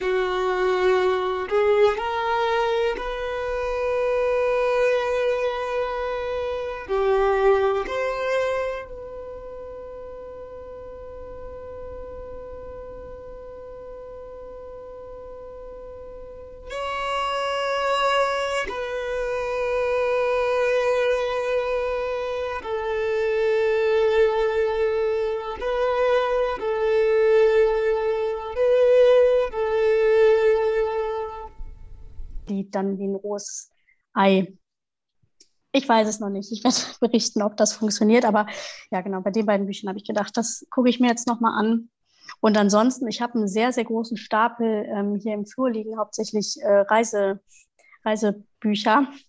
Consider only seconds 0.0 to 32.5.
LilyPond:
\new Staff \with { instrumentName = "violin" } { \time 4/4 \tempo 4 = 61 fis'4. gis'8 ais'4 b'4~ | b'2. g'4 | c''4 b'2.~ | b'1~ |
b'4 cis''2 b'4~ | b'2. a'4~ | a'2 b'4 a'4~ | a'4 b'4 a'2 | }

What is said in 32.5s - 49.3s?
die dann wie ein rohes Ei? Ich weiß es noch nicht. Ich werde berichten, ob das funktioniert. Aber ja, genau, bei den beiden Büchern habe ich gedacht, das gucke ich mir jetzt nochmal an. Und ansonsten, ich habe einen sehr, sehr großen Stapel ähm, hier im Flur liegen, hauptsächlich äh, Reise, Reisebücher,